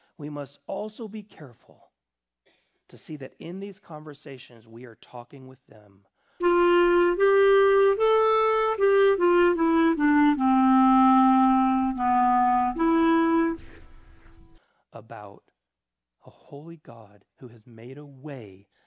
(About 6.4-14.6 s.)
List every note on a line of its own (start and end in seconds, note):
6.40 7.16 F4
7.16 7.96 G4
7.96 8.76 A4
8.78 9.17 G4
9.17 9.55 F4
9.55 9.95 E4
9.96 10.35 D4
10.35 11.95 C4
11.95 12.75 B3
12.75 13.55 E4